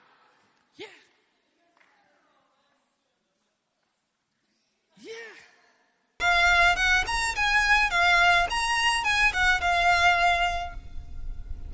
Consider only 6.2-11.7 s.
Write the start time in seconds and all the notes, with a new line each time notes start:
6.20 F5
6.76 F#5
7.07 A#5
7.35 G#5
7.90 F5
8.50 A#5
9.04 G#5
9.33 F#5
9.61 F5